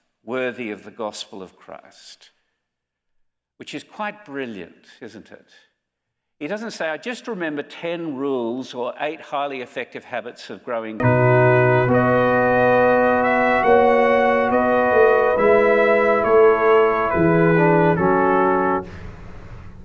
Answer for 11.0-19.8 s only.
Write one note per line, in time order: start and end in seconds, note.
11.00 11.87 B2
11.00 11.87 D#4
11.00 11.90 F#4
11.00 11.90 B4
11.87 13.61 B3
11.87 15.36 F#4
11.87 13.64 B4
11.87 13.23 D#5
13.23 13.63 E5
13.63 14.50 A#3
13.63 14.51 C#5
13.63 14.50 F#5
14.50 14.92 B3
14.50 16.24 B4
14.50 15.37 D#5
14.92 15.35 A3
15.37 16.24 G#3
15.37 17.55 E4
15.37 16.23 E5
16.23 17.11 A3
16.23 17.11 A4
16.23 17.10 C#5
17.10 17.97 E3
17.10 17.97 G#4
17.10 17.96 B4
17.56 17.97 D4
17.96 18.84 F#3
17.96 18.84 C#4
17.96 18.84 F#4
17.96 18.83 A4